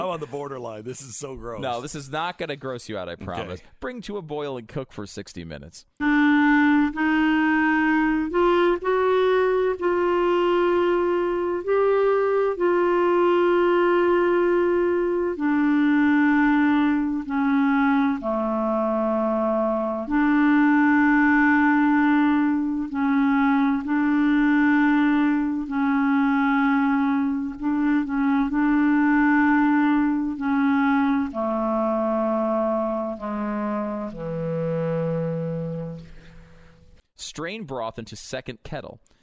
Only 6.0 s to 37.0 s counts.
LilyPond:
\new Staff \with { instrumentName = "clarinet" } { \time 4/4 \tempo 4 = 64 d'4 dis'4. f'8 fis'4 | f'2 g'4 f'4~ | f'2 d'2 | cis'4 a2 d'4~ |
d'2 cis'4 d'4~ | d'4 cis'2 d'8 cis'8 | d'2 cis'4 a4~ | a4 gis4 e2 | }